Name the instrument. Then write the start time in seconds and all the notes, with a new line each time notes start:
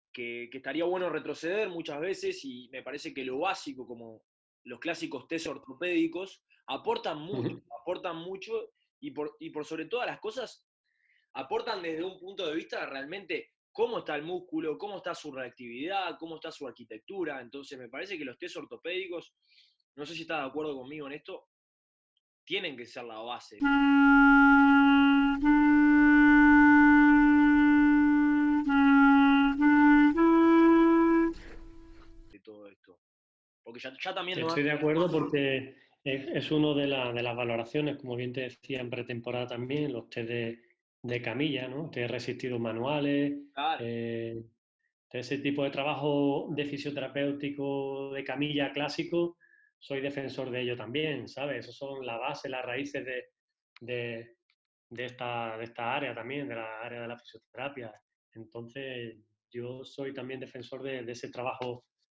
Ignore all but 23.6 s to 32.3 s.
clarinet
23.60 C#4
25.41 D4
28.65 C#4
29.57 D4
30.13 E4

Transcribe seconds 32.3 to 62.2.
de todo esto. Porque ya, también... Estoy de acuerdo porque es, una de, las valoraciones, como bien te decía en pretemporada también, los test de, camilla, ¿no? Test resistidos manuales, eh, ese tipo de trabajo de fisioterapéutico de camilla clásico soy defensor de ello también, ¿sabes? Esas son la base, las raíces de, esta, de esta área también, de la área de la fisioterapia. Entonces, yo soy también defensor de, ese trabajo